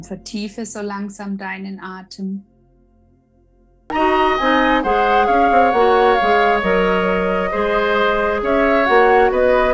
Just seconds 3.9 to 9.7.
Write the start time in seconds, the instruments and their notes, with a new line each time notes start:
3.90 bassoon D#4, clarinet F#4, oboe D#5, flute A#5
4.37 bassoon C4, clarinet D#4, flute G#5
4.83 bassoon G#3, clarinet G#4, oboe C5, flute F#5
5.26 bassoon C#4, oboe C#5, flute F5
5.51 bassoon C4
5.71 bassoon A#3, clarinet F#4, flute F#5
6.14 flute F5
6.21 bassoon G#3, clarinet G#4
6.61 bassoon F#3, clarinet A#4, flute D#5
7.51 bassoon G#3, clarinet G#4, oboe C5
8.42 bassoon C#4, oboe C#5, flute E5
8.85 bassoon A#3, clarinet F#4, flute F#5
9.30 bassoon B3, oboe B4, flute D#5